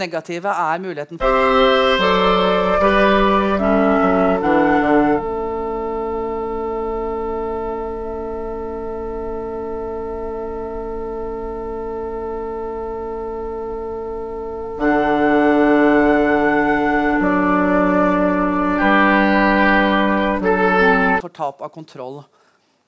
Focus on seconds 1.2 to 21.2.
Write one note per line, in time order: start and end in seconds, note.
1.20 1.98 C4
1.20 1.99 G4
1.20 2.80 C5
1.20 1.99 E5
1.98 2.78 F#3
1.98 2.79 A4
1.98 3.58 D5
2.78 3.98 G3
2.78 3.58 G4
2.78 3.60 B4
3.58 4.38 C#4
3.58 18.77 A4
3.58 4.38 E5
4.01 4.41 F#3
4.40 4.79 E3
4.40 5.18 D4
4.40 5.19 F#5
4.79 5.19 D3
5.18 14.77 A3
5.18 14.78 C#4
5.18 14.79 E5
14.77 17.17 D3
14.77 20.78 D4
14.77 17.19 F#5
17.19 18.79 F#3
17.19 18.80 D5
18.77 20.40 G3
18.77 20.37 G4
18.77 20.40 B4
20.40 21.20 F#3
20.40 21.20 A4
20.78 21.18 C4